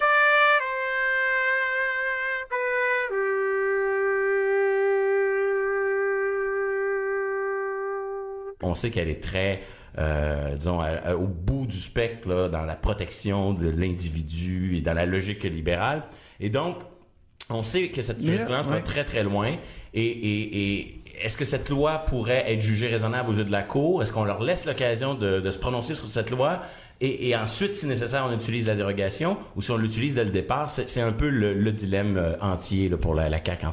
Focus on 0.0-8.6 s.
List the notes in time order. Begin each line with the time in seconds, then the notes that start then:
0.00 D5
0.59 C5
2.51 B4
3.10 G4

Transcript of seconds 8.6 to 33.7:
On sait qu'elle est très, euh, disons, au bout du spectre là, dans la protection de l'individu et dans la logique libérale. Et donc, on sait que cette jurisprudence va ouais. très très loin. Et, et, et est-ce que cette loi pourrait être jugée raisonnable aux yeux de la Cour? Est-ce qu'on leur laisse l'occasion de, de se prononcer sur cette loi? Et, et ensuite, si nécessaire, on utilise la dérogation ou si on l'utilise dès le départ? C'est c'est un peu le, le dilemme euh, entier là, pour la, la CAQ en